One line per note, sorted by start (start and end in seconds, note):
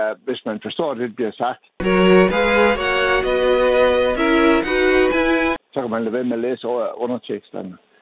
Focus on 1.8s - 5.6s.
1.80 2.27 F#3
1.80 2.29 F#4
1.80 2.29 A#4
1.80 2.30 C#5
2.29 2.75 G#3
2.29 2.74 G#4
2.29 2.76 B4
2.29 2.77 F5
2.74 3.22 A#3
2.74 4.15 F#4
2.74 3.23 C#5
2.74 3.23 F#5
3.23 4.15 B3
3.23 4.16 B4
3.23 4.16 D#5
4.15 4.62 C#4
4.15 4.63 E4
4.15 4.63 A#4
4.15 4.63 E5
4.63 5.10 D#4
4.63 5.13 F#4
4.63 5.56 B4
4.63 5.09 F#5
5.10 5.56 E4
5.10 5.56 G#5